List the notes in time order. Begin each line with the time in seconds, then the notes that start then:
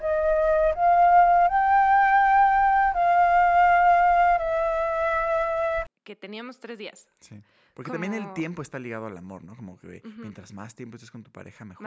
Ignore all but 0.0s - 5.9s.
0.00 D#5
0.74 F5
1.48 G5
2.93 F5
4.38 E5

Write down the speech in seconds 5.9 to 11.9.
que teníamos tres días. Sí. Porque también el tiempo está ligado al amor, ¿no? Como que mientras más tiempo estés con tu pareja, mejor.